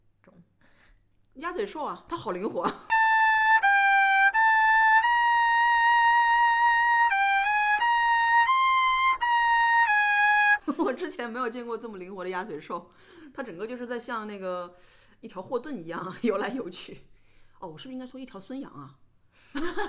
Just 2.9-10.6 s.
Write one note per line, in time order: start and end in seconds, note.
2.90 3.60 A5
3.61 4.31 G5
4.33 5.02 A5
5.02 7.10 A#5
7.10 7.44 G5
7.44 7.79 G#5
7.80 8.46 A#5
8.46 9.16 C6
9.20 9.86 A#5
9.86 10.56 G#5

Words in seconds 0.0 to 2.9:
中？鸭嘴兽啊，它好灵活，